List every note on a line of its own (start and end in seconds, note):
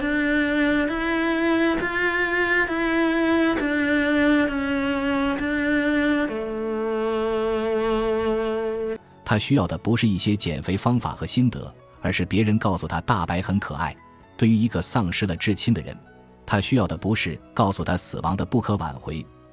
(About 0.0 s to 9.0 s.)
0.00 0.88 D4
0.88 1.77 E4
1.80 2.67 F4
2.67 3.57 E4
3.59 4.48 D4
4.48 5.37 C#4
5.39 6.28 D4
6.28 8.96 A3